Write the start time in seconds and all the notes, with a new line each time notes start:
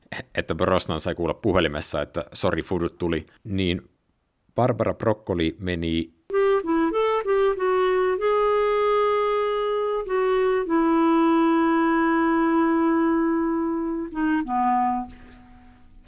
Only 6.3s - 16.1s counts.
6.30 G4
6.63 E4
6.91 A4
7.24 G4
7.56 F#4
8.18 G#4
10.05 F#4
10.65 E4
14.11 D#4
14.44 B3